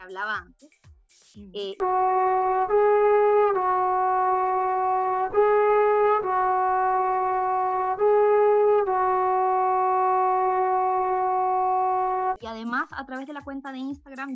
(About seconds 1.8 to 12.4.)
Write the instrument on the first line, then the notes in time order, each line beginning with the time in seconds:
trombone
1.80 F#4
2.68 G#4
3.54 F#4
5.33 G#4
6.22 F#4
7.98 G#4
8.85 F#4